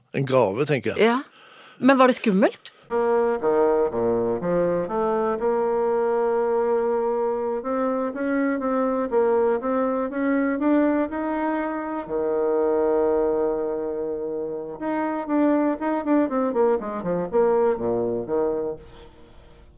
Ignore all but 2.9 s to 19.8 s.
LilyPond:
\new Staff \with { instrumentName = "bassoon" } { \time 4/4 \tempo 4 = 121 ais4 dis4 ais,4 f4 | a4 ais2.~ | ais4. c'4 cis'4 c'8~ | c'8 ais4 c'4 cis'4 d'8~ |
d'8 dis'2 dis4.~ | dis1 | dis'4 d'4 dis'8 d'8 c'8 ais8 | gis8 f8 ais4 ais,4 dis4 | }